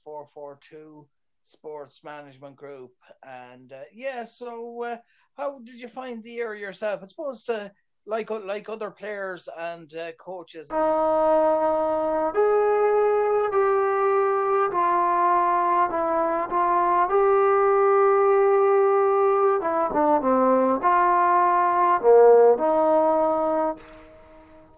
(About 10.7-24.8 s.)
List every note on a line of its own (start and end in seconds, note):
10.70 12.33 D#4
12.34 13.52 G#4
13.52 14.70 G4
14.71 15.90 F4
15.90 16.49 E4
16.50 17.09 F4
17.09 19.61 G4
19.61 19.91 E4
19.93 20.20 D4
20.20 20.80 C4
20.82 22.01 F4
22.01 22.58 A#3
22.58 23.76 D#4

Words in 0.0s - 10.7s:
442 Sports Management Group. And uh, yeah, so how did you find the year yourself? I suppose, like like other players and coaches,